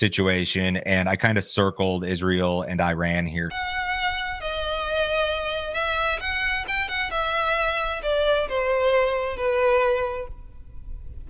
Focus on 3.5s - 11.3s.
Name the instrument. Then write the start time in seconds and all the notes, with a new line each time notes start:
violin
3.50 F#5
4.40 D#5
5.73 E5
6.20 F#5
6.67 G5
6.88 F#5
7.10 E5
8.02 D5
8.48 C5
9.36 B4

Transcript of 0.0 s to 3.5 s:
situation. And I kind of circled Israel and Iran here.